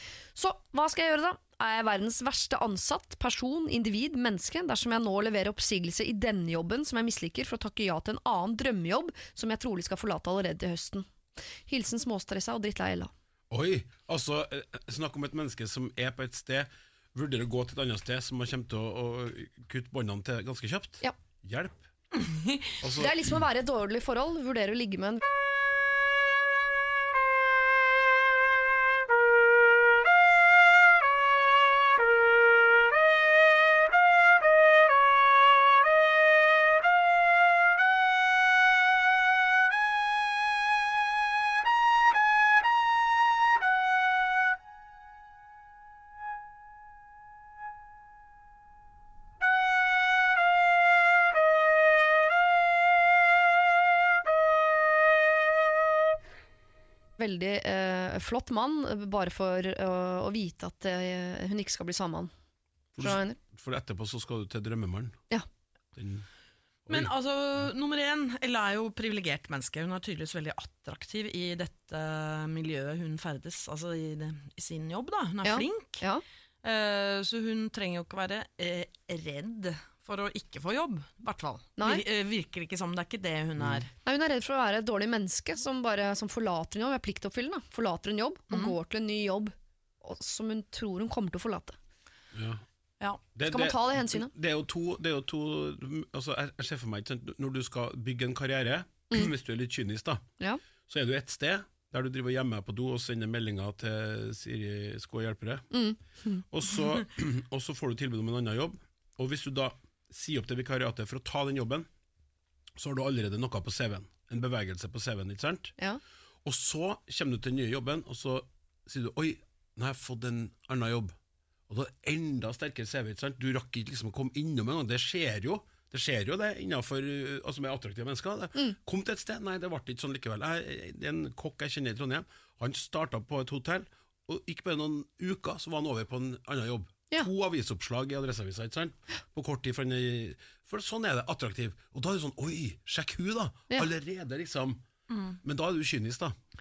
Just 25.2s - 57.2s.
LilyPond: \new Staff \with { instrumentName = "trumpet" } { \time 4/4 \tempo 4 = 62 cis''2 c''2 | ais'4 f''4 cis''4 ais'4 | dis''4 f''8 dis''8 cis''4 dis''4 | f''4 fis''2 gis''4~ |
gis''4 ais''8 gis''8 ais''4 fis''4 | gis''1~ | gis''4 fis''4 f''4 dis''4 | f''2 dis''2 | }